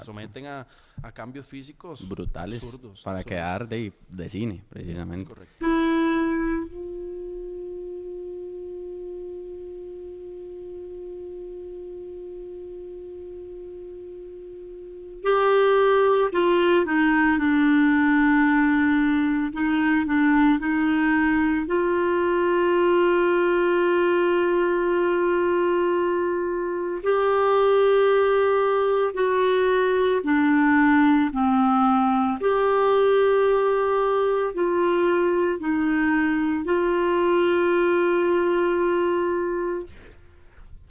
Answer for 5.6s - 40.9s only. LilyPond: \new Staff \with { instrumentName = "clarinet" } { \time 4/4 \tempo 4 = 56 e'4 f'2.~ | f'1~ | f'4 g'4 f'8 dis'8 d'4~ | d'4 dis'8 d'8 dis'4 f'4~ |
f'1 | g'2 fis'4 d'4 | c'4 g'2 f'4 | dis'4 f'2. | }